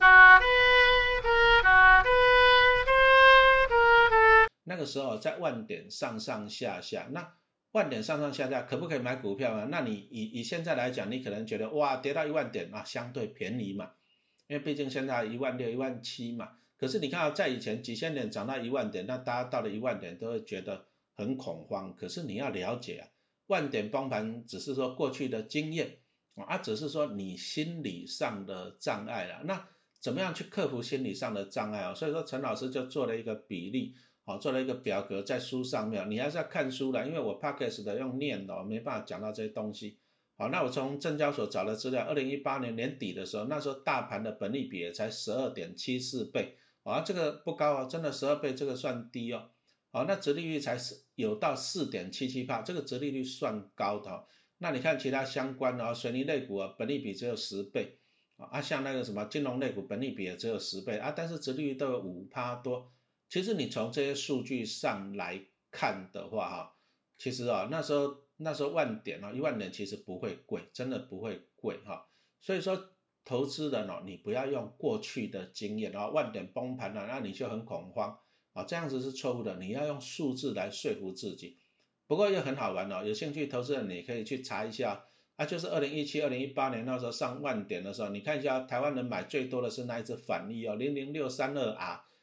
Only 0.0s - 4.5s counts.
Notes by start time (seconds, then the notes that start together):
0.00 F#4
0.40 B4
1.24 A#4
1.63 F#4
2.04 B4
2.86 C5
3.69 A#4
4.10 A4